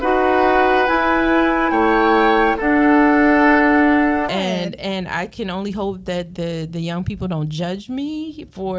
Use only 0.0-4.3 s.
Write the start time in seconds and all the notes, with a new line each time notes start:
0.00 D#4 F#4 B4 F#5
0.86 E4 G#5
1.71 A3 C#5 G5
2.57 D4 A4 F#5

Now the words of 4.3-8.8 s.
And and I can only hope that the the young people don't judge me for